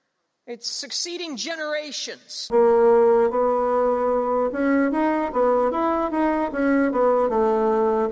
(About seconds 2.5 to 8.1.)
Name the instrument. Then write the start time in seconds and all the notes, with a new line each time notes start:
bassoon
2.50 A#3
3.30 B3
4.52 C#4
4.91 D#4
5.32 B3
5.71 E4
6.11 D#4
6.51 C#4
6.91 B3
7.29 A3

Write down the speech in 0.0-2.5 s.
it's succeeding generations.